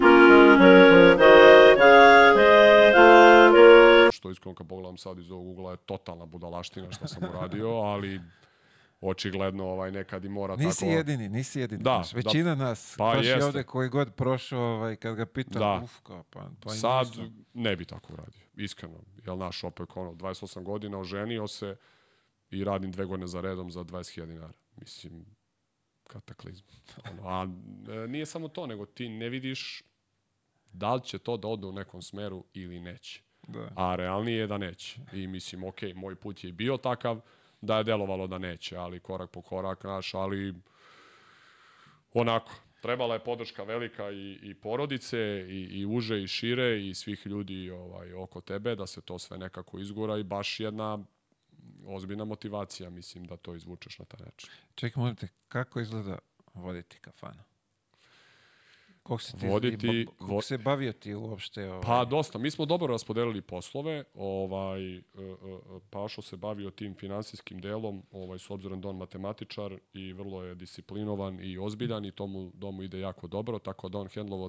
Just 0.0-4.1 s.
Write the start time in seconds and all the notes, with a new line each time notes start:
0.00 A#3 C#4 F4 A#4
0.28 G#3
0.58 F#3 A#4 C#5
0.89 F3
1.16 D#3 F#4 C5 D#5
1.75 C#3 G#4 C#5 F5
2.34 G#3 C5 D#5
2.93 A3 F4 F5
3.51 A#3 A#4 C#5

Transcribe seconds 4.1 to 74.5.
što iskreno kad pogledam sad iz ovog ugla je totalna budalaština što sam uradio, ali očigledno ovaj, nekad i mora Nisi tako... jedini, nisi jedini. Da, znaš, većina nas, Pa baš jeste. ovde koji god prošao, ovaj, kad ga pita, Da. uf, kao, pa, pa Sad nisam. ne bi tako uradio, iskreno. Jel naš opet ono, 28 godina, oženio se i radim dve godine za redom za 20.000 dinara. Mislim, kataklizm. Ono, a e, nije samo to, nego ti ne vidiš da li će to da ode u nekom smeru ili neće. Da. A realnije je da neće. I mislim, ok, moj put je bio takav da je delovalo da neće, ali korak po korak naš, ali onako, trebala je podrška velika i, i porodice, i, i uže i šire, i svih ljudi ovaj, oko tebe, da se to sve nekako izgura i baš jedna ozbiljna motivacija, mislim, da to izvučeš na taj način. Čekaj, molim te, kako izgleda voditi kafanu? Kog se ti, Voditi- vo- se bavio ti uopšte? Ovaj? Pa dosta, mi smo dobro raspodelili poslove, ovaj, e, e, Pašo se bavio tim finansijskim delom, ovaj, s obzirom da on matematičar i vrlo je disciplinovan i ozbiljan i tomu domu ide jako dobro, tako da on hendlovao